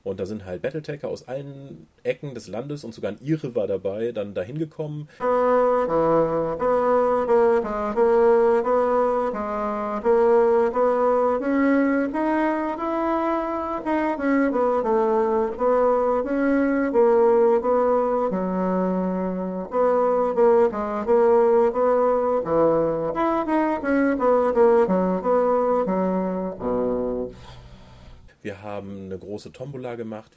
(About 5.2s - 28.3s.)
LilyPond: \new Staff \with { instrumentName = "bassoon" } { \time 4/4 \tempo 4 = 87 b4 e4 b4 ais8 gis8 | ais4 b4 gis4 ais4 | b4 cis'4 dis'4 e'4~ | e'8 dis'8 cis'8 b8 a4 b4 |
cis'4 ais4 b4 fis4~ | fis4 b4 ais8 gis8 ais4 | b4 e4 e'8 dis'8 cis'8 b8 | ais8 fis8 b4 fis4 b,4 | }